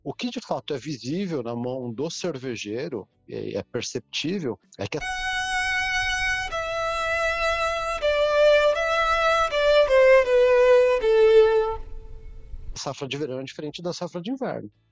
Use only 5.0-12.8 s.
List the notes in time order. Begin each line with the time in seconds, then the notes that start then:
5.00 F#5
6.50 E5
8.01 D5
8.75 E5
9.50 D5
9.88 C5
10.25 B4
11.01 A4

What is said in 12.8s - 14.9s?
safra de verão é diferente da safra de inverno.